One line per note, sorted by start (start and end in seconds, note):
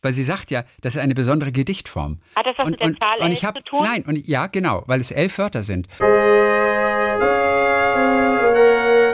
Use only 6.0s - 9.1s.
6.00 7.20 G#3
6.00 8.53 G#4
6.00 7.20 C5
6.00 7.19 D#5
7.19 7.94 C#4
7.19 9.13 C#5
7.19 8.54 F5
7.94 8.39 C4
8.39 9.13 A#3
8.54 9.13 A#4
8.54 9.13 F#5